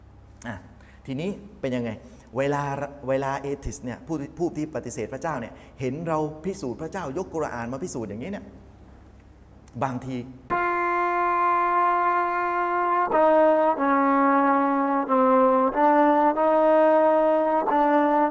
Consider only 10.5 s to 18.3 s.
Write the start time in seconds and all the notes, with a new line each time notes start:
10.50 F4
13.12 D#4
13.76 C#4
15.07 C4
15.73 D4
16.35 D#4
17.69 D4